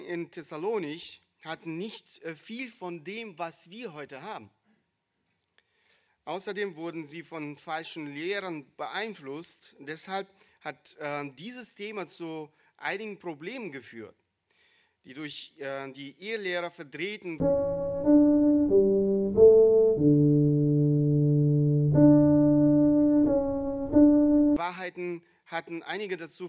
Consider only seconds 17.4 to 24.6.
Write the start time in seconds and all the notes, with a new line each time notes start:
17.40 C#4
18.04 D4
18.69 G3
19.35 A3
19.97 D3
21.94 D4
23.26 C#4
23.92 D4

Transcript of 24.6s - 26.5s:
Wahrheiten hatten einige dazu